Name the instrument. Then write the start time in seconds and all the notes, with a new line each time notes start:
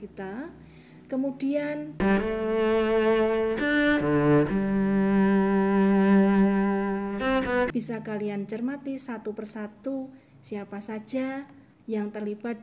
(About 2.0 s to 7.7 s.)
cello
2.00 G3
2.20 A3
3.59 D4
4.00 D3
4.50 G3
7.19 C4
7.45 B3